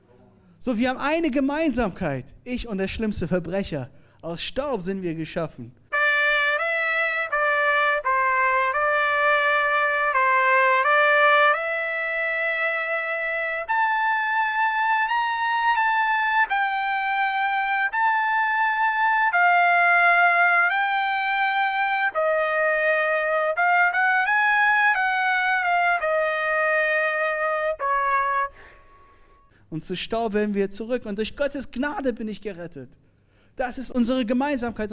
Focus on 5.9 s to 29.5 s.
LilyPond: \new Staff \with { instrumentName = "trumpet" } { \time 4/4 \tempo 4 = 85 d''4 e''4 d''4 c''4 | d''2 c''4 d''4 | e''2. a''4~ | a''4 ais''4 a''4 g''4~ |
g''4 a''2 f''4~ | f''4 g''2 dis''4~ | dis''4 f''8 fis''8 gis''4 fis''4 | f''8 dis''2~ dis''8 cis''4 | }